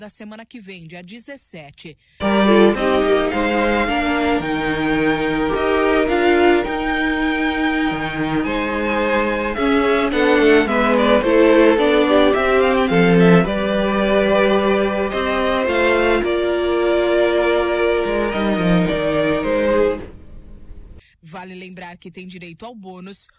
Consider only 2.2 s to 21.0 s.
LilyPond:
<<
  \new Staff \with { instrumentName = "violin" } { \time 4/4 \tempo 4 = 108 d''4 dis''4 f''2 | g''2 dis''4 f''4 | g''2.~ g''16 gis''8.~ | gis''4~ gis''16 e''4 fis''4 e''8 d''16~ |
d''16 c''4 d''4 e''8 f''16 g''16 f''8 e''16~ | e''16 d''2. dis''8.~ | dis''16 f''4 d''2~ d''8.~ | d''4 dis''4 d''4 c''4 | }
  \new Staff \with { instrumentName = "violin" } { \time 4/4 ais'8 a'8 g'4 c''4 ais'4~ | ais'1~ | ais'2.~ ais'16 c''8.~ | c''4~ c''16 gis'4 a'4 b'8.~ |
b'16 a'4. g'4. a'8.~ | a'16 b'2. c''8.~ | c''4~ c''16 ais'2~ ais'8.~ | ais'2.~ ais'8 gis'8 | }
  \new Staff \with { instrumentName = "viola" } { \time 4/4 g'8 f'8 dis'2 d'4 | dis'2 g'4 f'4 | dis'1~ | dis'4~ dis'16 cis'4 d'4 b8.~ |
b16 e'4 d'4 c'4.~ c'16~ | c'16 g'2.~ g'8.~ | g'16 f'2.~ f'8.~ | f'4 dis'2. | }
  \new Staff \with { instrumentName = "cello" } { \time 4/4 g4 c'8 ais8 gis4 ais4 | dis2 dis'4 d'4 | dis'2~ dis'16 dis4 gis8.~ | gis4~ gis16 cis'4 b8 a8 gis8.~ |
gis16 a4 b4 c'4 f8.~ | f16 g2. c'8.~ | c'16 a4 ais2~ ais8.~ | ais8 gis8 g8 f8 dis4 gis4 | }
>>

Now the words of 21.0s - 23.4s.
Vale lembrar que tem direito ao bônus